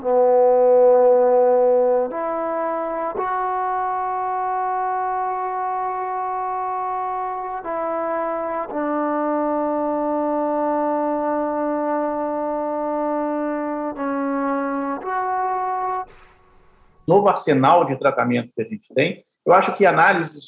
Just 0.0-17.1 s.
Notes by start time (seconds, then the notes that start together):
0.00 B3
2.10 E4
3.17 F#4
7.64 E4
8.70 D4
13.96 C#4
15.01 F#4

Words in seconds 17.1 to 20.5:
novo arsenal de tratamento que a gente tem. Eu acho que análises